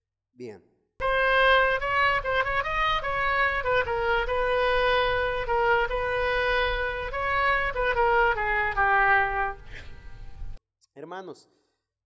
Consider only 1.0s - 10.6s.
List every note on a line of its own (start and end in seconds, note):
1.00 1.80 C5
1.80 2.21 C#5
2.23 2.44 C5
2.44 2.63 C#5
2.63 3.02 D#5
3.02 3.63 C#5
3.63 3.84 B4
3.86 4.27 A#4
4.27 5.47 B4
5.47 5.88 A#4
5.89 7.11 B4
7.12 7.73 C#5
7.74 7.95 B4
7.95 8.35 A#4
8.35 8.75 G#4
8.75 9.57 G4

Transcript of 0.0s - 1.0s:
Bien,